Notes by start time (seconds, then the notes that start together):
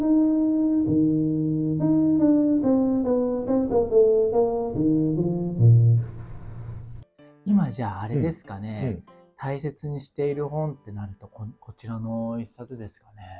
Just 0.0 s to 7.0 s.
0.00 D#4
0.86 D#3
1.79 D#4
2.19 D4
2.63 C4
3.04 B3
3.47 C4
3.70 A#3
3.90 A3
4.32 A#3
4.75 D#3
5.16 F3
5.57 A#2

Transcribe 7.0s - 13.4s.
今じゃああれですかね、うん大切にしている本ってなるとこ、こちらの一冊ですかね。